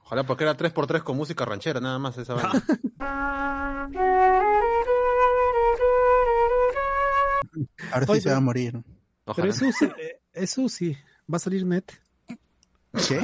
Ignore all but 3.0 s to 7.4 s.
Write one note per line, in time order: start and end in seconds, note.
3.00 3.89 C#4
3.95 4.40 F#4
4.40 4.60 G#4
4.60 4.84 A#4
4.85 5.52 B4
5.52 5.76 A#4
5.78 6.25 B4
6.25 6.48 A#4
6.48 6.71 B4
6.74 7.42 C#5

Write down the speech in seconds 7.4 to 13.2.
Ahora sí Oye, se va a morir. Ojalá. Pero es Susi, eh, es Susi. Va a salir net. ¿Qué?